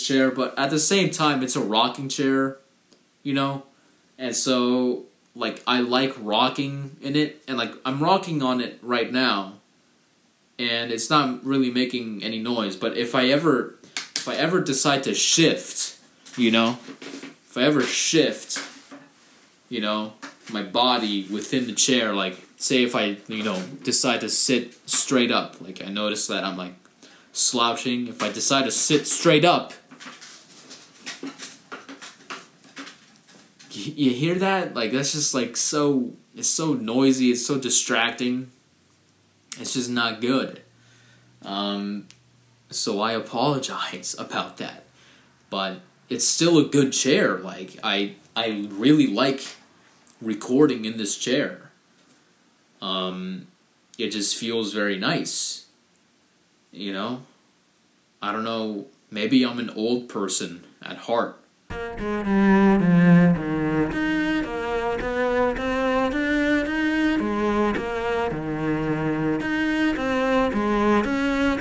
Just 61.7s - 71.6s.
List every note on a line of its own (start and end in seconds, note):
61.70 61.97 A#3
61.99 62.25 G#3
62.25 62.80 G3
62.80 63.35 F3
63.36 63.91 D#3
63.92 64.43 D#4
64.43 64.99 A#3
65.01 65.56 B3
65.57 66.12 C4
66.12 66.65 D4
66.65 67.19 D#4
67.19 67.74 G#3
67.77 68.31 A#3
68.31 69.40 D#3
69.40 69.95 D#4
69.96 70.51 C4
70.53 71.04 G#3
71.04 71.59 C#4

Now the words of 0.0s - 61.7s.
chair, but at the same time, it's a rocking chair, you know, and so like I like rocking in it, and like I'm rocking on it right now, and it's not really making any noise. But if I ever if I ever decide to shift, you know, if I ever shift you know, my body within the chair. Like, say if I, you know, decide to sit straight up, like I notice that I'm like slouching. If I decide to sit straight up, you hear that? Like that's just like so. It's so noisy. It's so distracting. It's just not good. Um, so I apologize about that, but it's still a good chair. Like I, I really like recording in this chair. Um, it just feels very nice. You know? I don't know. Maybe I'm an old person at heart.